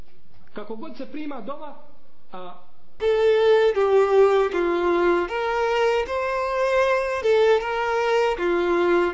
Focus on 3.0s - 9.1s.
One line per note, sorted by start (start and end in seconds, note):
3.00 3.74 A4
3.74 4.51 G4
4.52 5.28 F4
5.28 6.05 A#4
6.07 7.22 C5
7.22 7.60 A4
7.60 8.37 A#4
8.37 9.13 F4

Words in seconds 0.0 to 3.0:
kako god se prima dova, a,